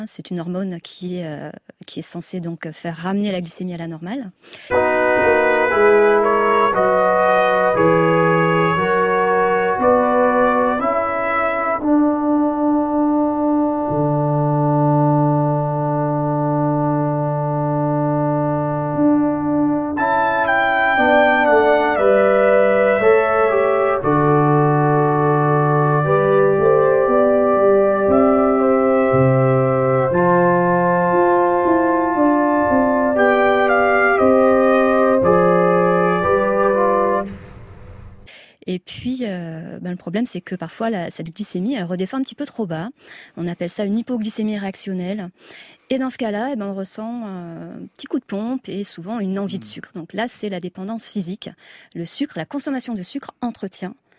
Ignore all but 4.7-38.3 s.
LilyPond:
<<
  \new Staff \with { instrumentName = "trumpet" } { \time 4/4 \tempo 4 = 59 b'4. cis''8 dis''4 cis''4~ | cis''4 d''4 e''4 fis''4~ | fis''1~ | fis''2. a''8 g''8~ |
g''8 fis''8 e''2 d''4~ | d''2. e''4~ | e''4 a''2. | g''8 f''8 dis''4 d''2 | }
  \new Staff \with { instrumentName = "horn" } { \time 4/4 fis'4 gis'8 ais'8 b'2 | ais'4 b'4 a'2~ | a'1~ | a'1 |
d''2 cis''4 a'4~ | a'4 b'8 c''8 d''4. c''8~ | c''2. d''4~ | d''4 c''2 b'4 | }
  \new Staff \with { instrumentName = "trombone" } { \time 4/4 dis'4 e'4 fis'4 gis'4 | fis'2 e'4 d'4~ | d'1~ | d'2. e'4 |
d'4 b'4 a'8 g'8 fis'4~ | fis'4 g'2.~ | g'4 f'2. | g'2 gis'4 g'8 f'8 | }
  \new Staff \with { instrumentName = "tuba" } { \time 4/4 b8 ais8 gis4 fis4 e4 | fis4 b4 cis'4 d'4~ | d'4 d2.~ | d2 d'4 cis'4 |
b8 a8 g4 a4 d4~ | d4 g8 a8 b8 g8 c'4 | c4 f4 f'8 e'8 d'8 c'8 | b4 c'4 f4 g4 | }
>>